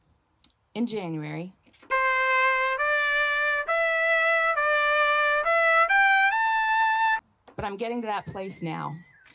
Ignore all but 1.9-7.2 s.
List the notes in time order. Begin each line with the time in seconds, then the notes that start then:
1.90 C5
2.78 D5
3.67 E5
4.55 D5
5.44 E5
5.88 G5
6.31 A5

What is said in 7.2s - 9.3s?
but I'm getting to that place now.